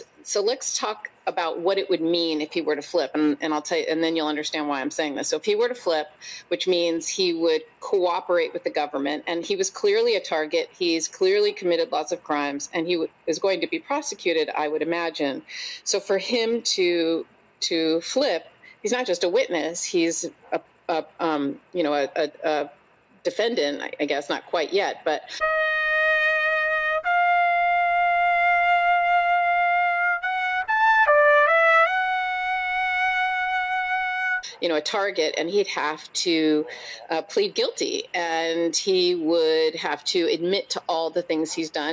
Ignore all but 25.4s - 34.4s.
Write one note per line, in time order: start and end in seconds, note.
25.40 27.03 D#5
27.04 30.22 F5
30.22 30.63 F#5
30.67 31.06 A5
31.06 31.47 D5
31.47 31.85 E5
31.85 34.42 F#5